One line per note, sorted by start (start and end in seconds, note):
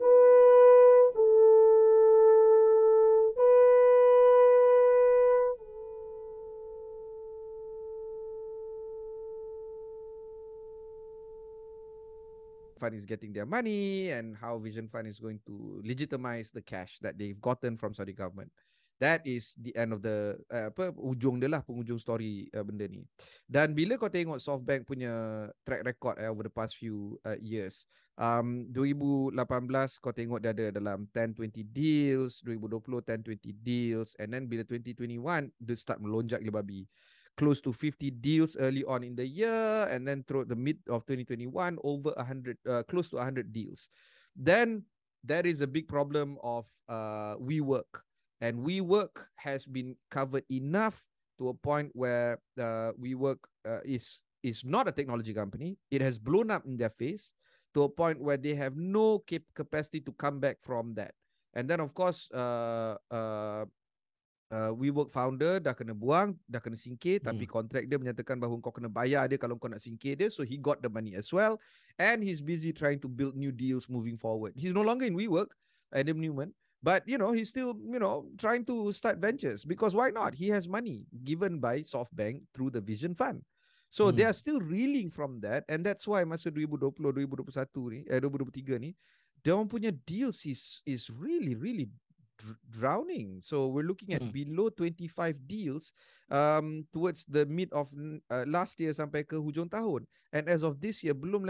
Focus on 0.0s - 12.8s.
0.00 1.11 B4
1.15 3.36 A4
3.36 5.58 B4
5.58 12.77 A4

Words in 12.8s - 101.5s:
fund is getting their money and how vision fund is going to legitimize the cash that they've gotten from saudi government that is the end of the uh, apa ujung dia lah penghujung story uh, benda ni. Dan bila kau tengok softbank punya track record uh, over the past few uh, years um 2018 kau tengok dia ada dalam 10 20 deals 2020 10 20 deals and then bila 2021 dia start melonjak gila babi. Close to 50 deals early on in the year and then through the mid of 2021 over 100 uh, close to 100 deals. Then there is a big problem of uh WeWork and WeWork has been covered enough to a point where uh, WeWork uh, is is not a technology company. It has blown up in their face to a point where they have no cap- capacity to come back from that. And then of course, uh, uh, uh, WeWork founder dah kena buang, dah kena singkir, hmm. tapi kontrak dia menyatakan bahawa kau kena bayar dia kalau kau nak singkir dia. So he got the money as well. And he's busy trying to build new deals moving forward. He's no longer in WeWork, Adam Newman. But you know, he's still, you know, trying to start ventures because why not? He has money given by SoftBank through the Vision Fund. So hmm. they are still reeling from that and that's why masa 2020 2021 ni eh 2023 ni dia punya deals is is really really drowning. So we're looking at hmm. below 25 deals um towards the mid of uh, last year sampai ke hujung tahun. And as of this year belum